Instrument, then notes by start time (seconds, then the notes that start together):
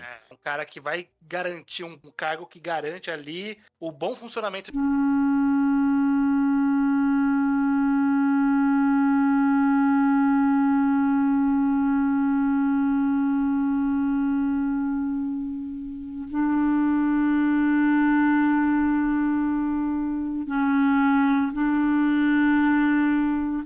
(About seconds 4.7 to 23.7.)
clarinet
4.70 C#4
16.29 D4
20.46 C#4
21.52 D4